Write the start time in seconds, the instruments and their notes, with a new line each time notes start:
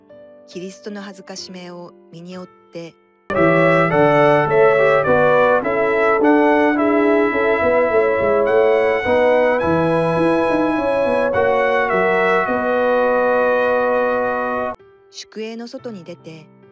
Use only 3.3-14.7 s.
3.30 trombone G4, horn C#5, trumpet E5
3.37 tuba E3
3.89 tuba D3, trombone A4, horn D5, trumpet F#5
4.45 tuba A3, horn C#5, trumpet E5
4.78 trombone G4
5.03 tuba B3, trombone F#4, horn B4, trumpet D5
5.62 tuba C#4, trombone E4, horn A4, trumpet E5
6.19 tuba D4, trombone D4, trumpet F#5
6.75 trombone E4, horn G#4, trumpet E5
7.31 tuba C#4, horn A4
7.61 tuba B3, horn B4
7.90 tuba A3, horn C#5
8.20 tuba G#3
8.45 tuba A3, trumpet F#5
9.03 tuba B3, trombone D#4, horn B4
9.59 tuba E3, trombone E4, trumpet G#5
10.16 tuba E4
10.49 tuba D#4
10.75 tuba C#4, horn C#5
11.05 tuba B3
11.32 tuba A#3, trombone F#4, trumpet F#5
11.88 tuba F#3, horn A#4, trumpet E5
12.46 tuba B3, horn B4, trumpet D#5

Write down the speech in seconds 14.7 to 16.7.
宿営の外に出て